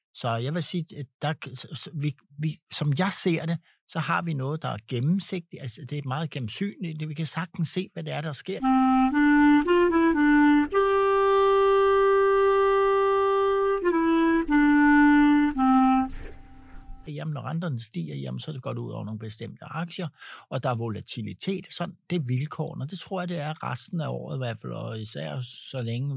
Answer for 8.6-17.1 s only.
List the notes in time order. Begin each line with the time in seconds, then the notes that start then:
8.60 C4
9.11 D4
9.64 F4
9.90 E4
10.13 D4
10.72 G4
13.82 F4
13.91 E4
14.48 D4
15.54 C4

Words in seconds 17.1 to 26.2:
Jamen, når renterne stiger, jamen, så er det godt ud over nogle bestemte aktier, og der er volatilitet. Sådan, det er vilkårene. Det tror jeg, det er resten af året i hvert fald, og især så længe